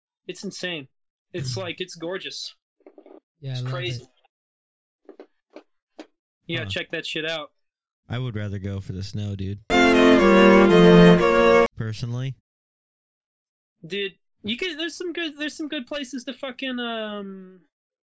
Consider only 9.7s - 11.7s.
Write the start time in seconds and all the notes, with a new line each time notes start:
9.70 A3 C4 F4 F5
9.94 D#5
10.18 G3 A#3 C#5
10.68 F3 A3 D#5
11.18 A#3 C#5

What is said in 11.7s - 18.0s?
Personally, dude. You could. There's some good. There's some good places to fucking um